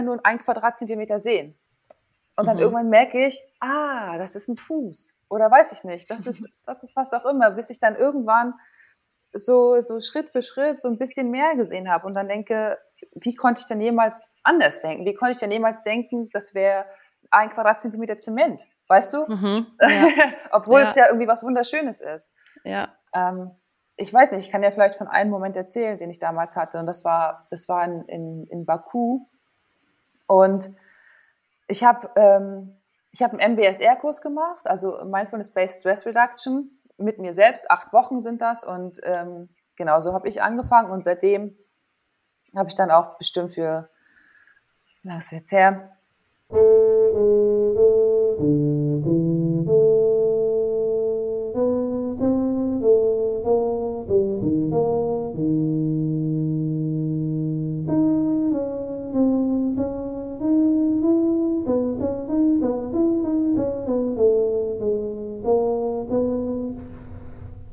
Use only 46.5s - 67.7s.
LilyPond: \new Staff \with { instrumentName = "tuba" } { \time 4/4 \tempo 4 = 95 a4 gis4 a4 d4 | e4 a2. | b4 c'4 a4 ais4 | g8 dis8 ais4 dis2~ |
dis2 dis'4 cis'4 | c'4 cis'4 dis'4 e'4 | b8 cis'8 dis'8 b8 e'8 dis'8 cis'8 b8 | a4 gis4 ais4 b4 | }